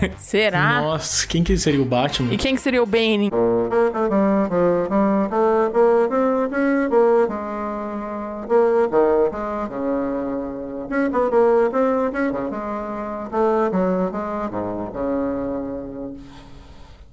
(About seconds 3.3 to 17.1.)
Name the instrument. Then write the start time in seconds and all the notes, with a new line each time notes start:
bassoon
3.31 A#2
3.70 A#3
3.93 A3
4.09 G3
4.49 F3
4.89 G3
5.29 A3
5.73 A#3
6.09 C4
6.50 C#4
6.89 A#3
7.27 G#3
8.48 A#3
8.91 D#3
9.31 G#3
9.68 C#3
10.89 C#4
11.12 B3
11.30 A#3
11.72 C4
12.12 C#4
12.32 C#3
12.50 G#3
13.31 A3
13.71 F#3
14.11 G#3
14.50 G#2
14.93 C#3